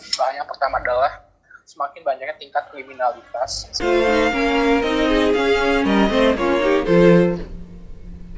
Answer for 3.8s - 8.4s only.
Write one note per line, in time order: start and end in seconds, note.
3.80 4.31 A3
3.80 4.06 F4
3.80 4.31 C5
3.80 4.81 F5
4.07 4.31 D#4
4.31 4.82 A#3
4.31 4.82 C#4
4.31 5.08 A#4
4.81 5.33 C4
4.81 5.35 D#4
4.81 5.32 D#5
5.08 5.84 G#4
5.33 6.09 C#4
5.33 5.84 C#4
5.33 5.84 F5
5.84 6.09 G3
5.84 6.10 A#4
5.84 6.36 D#5
6.09 6.35 A3
6.09 6.34 C4
6.09 6.36 C5
6.35 6.86 A#3
6.35 6.59 C#4
6.35 6.63 F4
6.35 6.85 C#5
6.59 6.85 D#4
6.59 6.85 G4
6.85 7.38 F3
6.85 7.38 F4
6.85 7.36 A4
6.85 7.36 C5